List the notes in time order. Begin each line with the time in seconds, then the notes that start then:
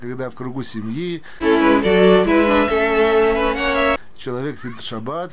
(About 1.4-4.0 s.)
1.41 A3 C#4 E4 A4
1.59 G#3 B4
1.81 F#3 F#4 A4 D5
2.24 G#3 E4 B4 E5
2.46 D4
2.69 A3 C#4 A4
3.34 B4
3.54 A#3 C#5 F#5
3.75 E5